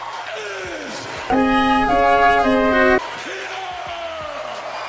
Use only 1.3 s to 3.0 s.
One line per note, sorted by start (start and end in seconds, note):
1.30 1.87 C4
1.30 2.71 G#4
1.30 1.86 D#5
1.30 1.87 G#5
1.87 2.43 C#4
1.87 2.42 C#5
1.87 2.43 F5
2.42 2.98 C4
2.42 2.98 C5
2.42 2.98 D#5
2.71 2.98 F#4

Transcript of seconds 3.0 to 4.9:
here!